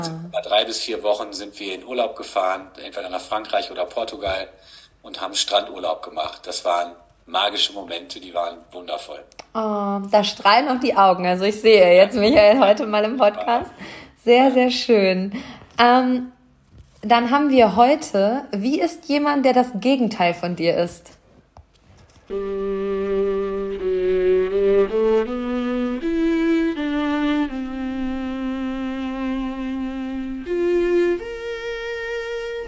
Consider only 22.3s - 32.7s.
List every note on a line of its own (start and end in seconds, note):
22.30 23.78 G3
23.79 24.51 F#3
24.51 24.88 G3
24.90 25.25 A3
25.25 25.99 B3
26.02 26.75 E4
26.75 27.49 D4
27.49 30.45 C4
30.46 31.19 F4
31.19 32.67 A#4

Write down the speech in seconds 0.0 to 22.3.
Also bei drei bis vier Wochen sind wir in Urlaub gefahren, entweder nach Frankreich oder Portugal und haben Strandurlaub gemacht. Das waren magische Momente, die waren wundervoll. Oh, da strahlen auch die Augen. Also ich sehe jetzt Michael heute mal im Podcast. Sehr, sehr schön. Ähm, dann haben wir heute, wie ist jemand, der das Gegenteil von dir ist?